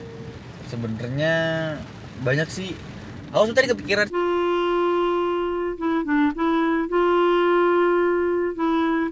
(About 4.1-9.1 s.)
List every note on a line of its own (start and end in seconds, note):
4.10 5.77 F4
5.77 6.04 E4
6.04 6.32 D4
6.35 6.88 E4
6.88 8.54 F4
8.54 9.10 E4